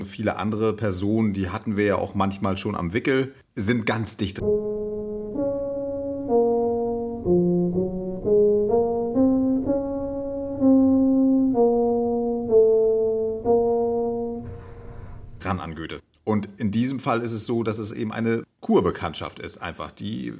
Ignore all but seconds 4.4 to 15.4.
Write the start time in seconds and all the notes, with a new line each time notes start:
4.40 G#3
5.34 C#4
6.28 A#3
7.25 F3
7.74 F#3
8.24 G#3
8.68 A#3
9.14 C4
9.65 C#4
10.59 C4
11.53 A#3
12.48 A3
13.45 A#3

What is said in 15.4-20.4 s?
dran an Goethe. Und in diesem Fall ist es so, dass es eben eine Kurbekanntschaft ist, einfach die,